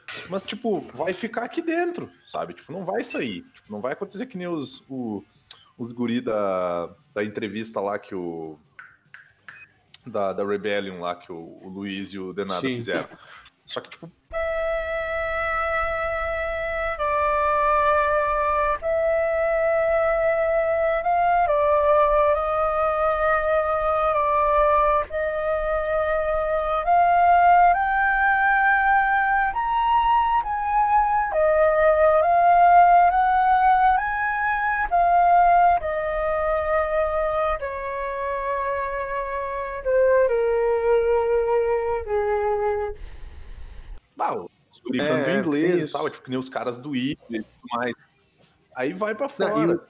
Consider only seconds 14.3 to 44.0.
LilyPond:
\new Staff \with { instrumentName = "flute" } { \time 4/4 \tempo 4 = 67 e''2. d''4~ | d''4 e''2~ e''8 f''8 | d''4 dis''2 d''4 | dis''2 f''4 g''4~ |
g''4 ais''4 gis''4 dis''4 | f''4 fis''4 gis''4 f''4 | dis''2 cis''2~ | cis''8 c''8 ais'2 gis'4 | }